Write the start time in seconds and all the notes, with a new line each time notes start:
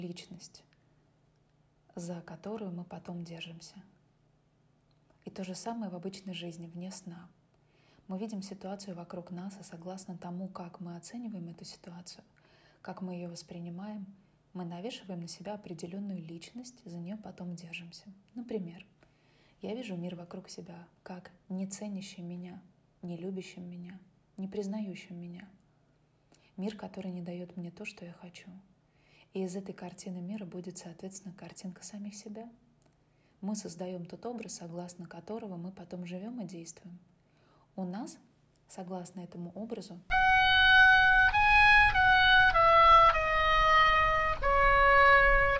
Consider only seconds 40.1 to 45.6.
40.10 F#5
41.32 G#5
41.93 F#5
42.53 E5
43.13 D#5
44.42 C#5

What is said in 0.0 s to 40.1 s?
личность, за которую мы потом держимся. И то же самое в обычной жизни, вне сна. Мы видим ситуацию вокруг нас, и согласно тому, как мы оцениваем эту ситуацию, как мы ее воспринимаем, мы навешиваем на себя определенную личность, за нее потом держимся. Например, я вижу мир вокруг себя как не ценящим меня, не любящим меня, не признающим меня. Мир, который не дает мне то, что я хочу. И из этой картины мира будет, соответственно, картинка самих себя. Мы создаем тот образ, согласно которого мы потом живем и действуем. У нас, согласно этому образу,